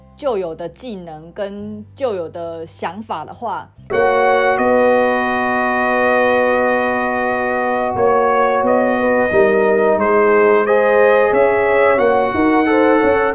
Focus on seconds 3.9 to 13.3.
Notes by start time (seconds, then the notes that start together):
3.90 A#3 F#4 C#5 F#5
4.57 B3 B4 D#5
7.95 A#3 C#5
8.62 B3 D#5
8.99 B4
9.31 G3 D#4 A#4
9.95 G#3 G#4 C5
10.64 G#4 C5 D#5
11.30 C#4 C#5 E5
11.97 A#3 F#4 F#5
12.34 D#4 A#4
12.65 A4 C5
13.00 C#4 C#5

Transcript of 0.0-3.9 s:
旧有的技能跟旧有的想法的话，